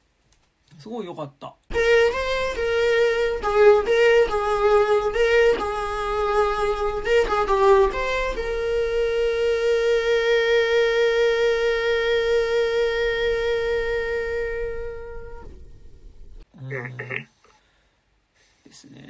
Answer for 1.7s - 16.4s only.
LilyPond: \new Staff \with { instrumentName = "viola" } { \time 4/4 \tempo 4 = 140 ais'4 c''4 ais'2 | gis'4 ais'4 gis'2 | ais'4 gis'2.~ | gis'8 ais'8 gis'8 g'4 c''4 ais'8~ |
ais'1~ | ais'1~ | ais'1~ | ais'1 | }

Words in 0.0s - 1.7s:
すごい良かった。